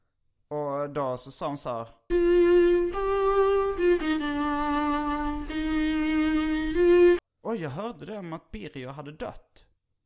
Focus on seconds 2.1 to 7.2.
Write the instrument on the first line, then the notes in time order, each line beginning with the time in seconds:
viola
2.10 F4
2.93 G4
3.78 F4
4.01 D#4
4.19 D4
5.49 D#4
6.74 F4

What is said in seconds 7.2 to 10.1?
Oj, jag hörde det om att Birger hade dött.